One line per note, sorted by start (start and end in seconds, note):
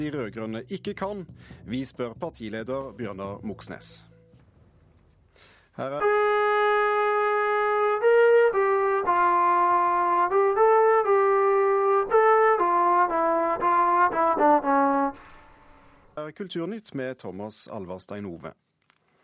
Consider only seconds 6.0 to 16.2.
6.00 8.01 G#4
8.01 8.52 A#4
8.52 9.03 G4
9.06 10.30 F4
10.30 10.56 G4
10.56 11.04 A4
11.04 12.06 G4
12.10 12.59 A4
12.59 13.09 F4
13.09 13.60 E4
13.60 14.11 F4
14.11 14.37 E4
14.38 14.62 D4
14.62 15.13 C#4